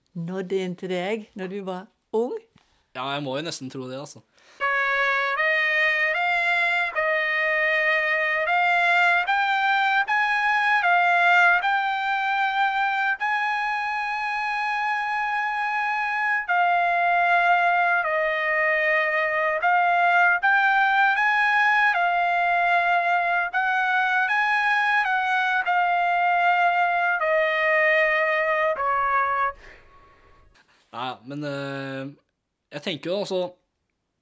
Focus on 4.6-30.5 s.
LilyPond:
\new Staff \with { instrumentName = "trumpet" } { \time 4/4 \tempo 4 = 77 cis''4 dis''4 f''4 dis''4~ | dis''4 f''4 g''4 gis''4 | f''4 g''2 gis''4~ | gis''2.~ gis''16 f''8.~ |
f''4~ f''16 dis''2 f''8.~ | f''16 g''4 gis''4 f''4.~ f''16~ | f''16 fis''4 gis''4 fis''8. f''4~ | f''4 dis''2 cis''4 | }